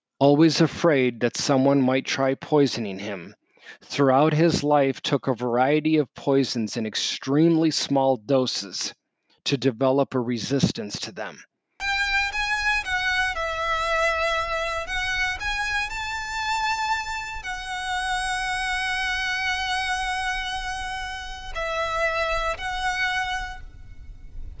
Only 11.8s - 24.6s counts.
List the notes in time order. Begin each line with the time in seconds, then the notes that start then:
11.80 G5
12.32 G#5
12.84 F#5
13.35 E5
14.86 F#5
15.39 G#5
15.89 A5
17.42 F#5
21.54 E5
22.57 F#5